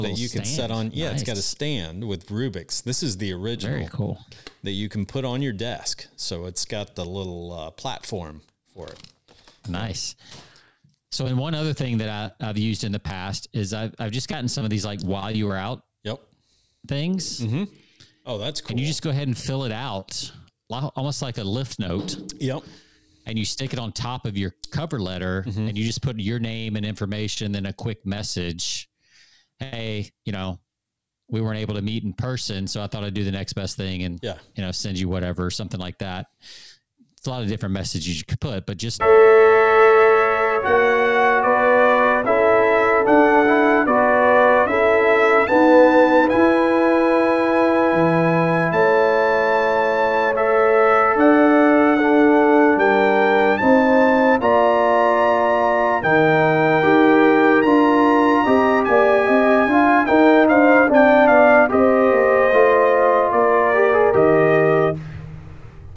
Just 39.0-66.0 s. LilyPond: <<
  \new Staff \with { instrumentName = "trumpet" } { \time 4/4 \tempo 4 = 74 e''2 fis''4 d''4 | e''4 fis''4 d''4 e''4 | a''4 gis''2. | a''2 e''4 fis''4~ |
fis''4 g''4 a''4 ais''4~ | ais''4 g''2 ais''4~ | ais''8 gis''4. g''8 f''8 g''8 f''8 | dis''2 d''4 dis''4 | }
  \new Staff \with { instrumentName = "horn" } { \time 4/4 cis''2. b'4 | a'2 b'4 a'4 | b'1 | cis''2. d''4 |
a'4 ais'4 c''4 d''4~ | d''4 ais'2. | dis''8 d''8 dis''8 f''8 ais'8 c''8 d''4 | c''2 ais'2 | }
  \new Staff \with { instrumentName = "trombone" } { \time 4/4 a'2 fis'2 | e'4 d'8 e'8 fis'4 e'4 | b4 e'2.~ | e'2 a'2 |
d'2 dis'4 f'4~ | f'4 dis'4 g'4 f'4 | g'4. f'8 dis'4 d'4 | g'4 f'4. g'16 gis'16 g'4 | }
  \new Staff \with { instrumentName = "tuba" } { \time 4/4 a2 ais4 b4 | cis'4 d'4 b4 cis'4 | dis'4 e'2 e4 | a2. d'4~ |
d'4 g4 c'4 ais4~ | ais4 dis4 dis'4 d'4 | c'8 ais8 c'8 d'8 dis'8 d'8 c'8 b8 | c'8 ais8 a4 ais4 dis4 | }
>>